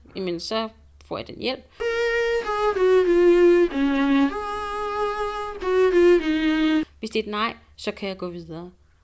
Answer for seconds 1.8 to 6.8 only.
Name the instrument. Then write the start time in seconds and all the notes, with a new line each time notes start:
viola
1.80 A#4
2.44 G#4
2.75 F#4
3.05 F4
3.71 C#4
4.29 G#4
5.62 F#4
5.92 F4
6.19 D#4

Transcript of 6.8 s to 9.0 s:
Hvis det er et nej, så kan jeg gå videre.